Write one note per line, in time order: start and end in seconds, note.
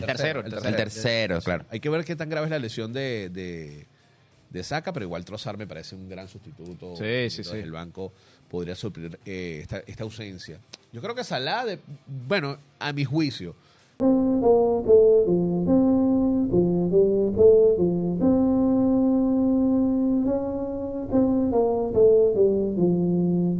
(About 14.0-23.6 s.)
14.00 14.41 C4
14.41 14.83 A#3
14.86 15.25 A3
15.25 15.66 F3
15.66 16.49 C4
16.51 16.91 F3
16.91 17.32 G3
17.36 17.77 A3
17.77 18.19 F3
18.20 20.25 C4
20.25 21.08 C#4
21.11 21.52 C4
21.52 21.93 A#3
21.94 22.34 A3
22.34 22.76 G3
22.77 23.59 F3